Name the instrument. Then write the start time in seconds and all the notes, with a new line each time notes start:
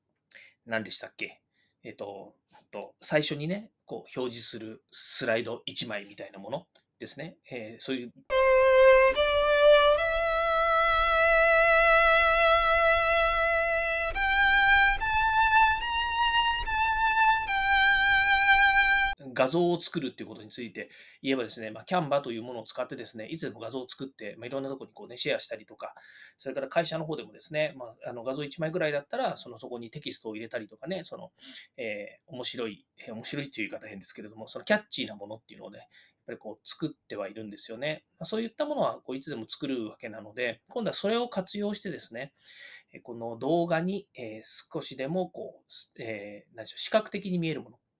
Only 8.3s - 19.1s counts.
violin
8.30 C5
9.15 D5
9.97 E5
14.14 G5
15.00 A5
15.80 A#5
16.66 A5
17.47 G5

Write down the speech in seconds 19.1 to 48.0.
画像を作るっていうことについて言えばですね、まあ、キャンバというものを使ってですね、いつでも画像を作って、まあ、いろんなところにこうね、シェアしたりとか、それから会社の方でもですね、まあ、あの画像1枚ぐらいだったら、そのそこにテキストを入れたりとかね、その、えー、面白い、えー、面白いっていう言い方変ですけれども、そのキャッチーなものっていうのをね、ぱりこう作ってはいるんですよね。そういったものはこういつでも作るわけなので、今度はそれを活用してですね、この動画に、少しでもこう、えー、何でしょう、視覚的に見えるもの、